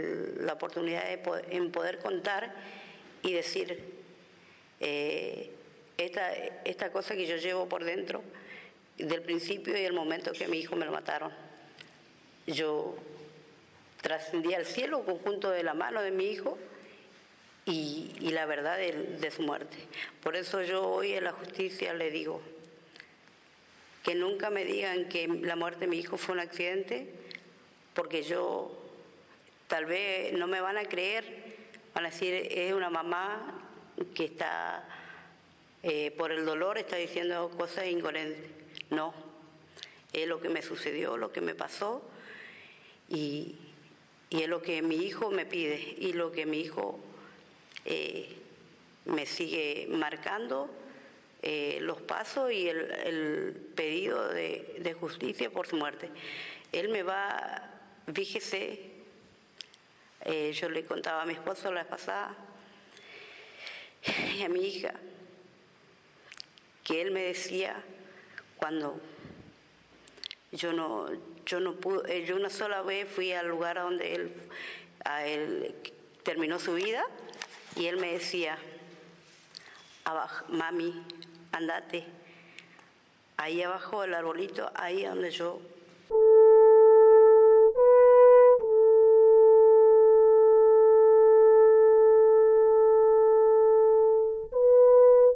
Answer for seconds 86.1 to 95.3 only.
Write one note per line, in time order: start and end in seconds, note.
86.10 87.74 A4
87.74 88.59 B4
88.59 94.51 A4
94.52 95.35 B4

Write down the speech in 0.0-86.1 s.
la oportunidad de poder, en poder contar y decir eh, esta, esta cosa que yo llevo por dentro del principio y el momento que mi hijo me lo mataron. Yo trascendí al cielo conjunto de la mano de mi hijo y, la verdad de, su muerte. Por eso yo hoy en la justicia le digo que nunca me digan que la muerte de mi hijo fue un accidente, porque yo tal vez no me van a creer, van a decir es una mamá que está eh, por el dolor está diciendo cosas incoherentes. No, es lo que me sucedió, lo que me pasó y, es lo que mi hijo me pide y lo que mi hijo eh, me sigue marcando eh, los pasos y el, pedido de, justicia por su muerte. Él me va, fíjese, eh, yo le contaba a mi esposo la vez pasada y a mi hija que él me decía, cuando yo no, yo no pude, eh, yo una sola vez fui al lugar donde él, a él terminó su vida y él me decía, abajo, mami, andate, ahí abajo del arbolito, ahí donde yo,